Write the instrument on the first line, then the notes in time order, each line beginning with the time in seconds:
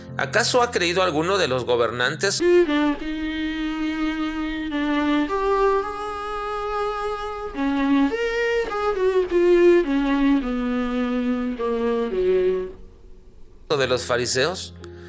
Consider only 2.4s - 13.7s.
viola
2.40 F4
2.66 D4
3.01 D#4
4.71 D4
5.28 G4
5.82 G#4
7.54 C#4
8.10 A#4
8.69 G#4
8.95 F#4
9.30 F4
9.84 C#4
10.42 B3
11.58 A#3
12.11 F#3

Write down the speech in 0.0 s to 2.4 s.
¿acaso ha creído alguno de los gobernantes